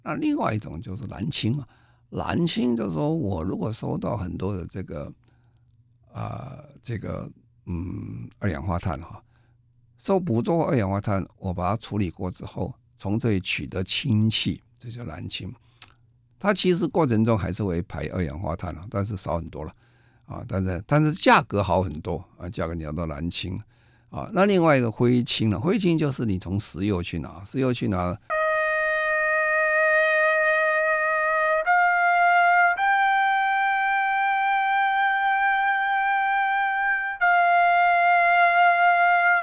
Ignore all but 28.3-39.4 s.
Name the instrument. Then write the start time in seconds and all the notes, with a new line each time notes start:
trumpet
28.30 D#5
31.65 F5
32.76 G5
37.20 F5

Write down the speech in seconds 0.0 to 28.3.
那另外一种就是蓝氢啊，蓝氢就是说我如果收到很多的这个啊、这个嗯二氧化碳哈。收捕捉二氧化碳，我把它处理过之后，从这里取得氢气，这叫蓝氢。它其实过程中还是会排二氧化碳啊，但是少很多了啊。但是但是价格好很多啊，价格你要到蓝青啊。那另外一个灰青呢？灰青就是你从石油去拿，石油去拿，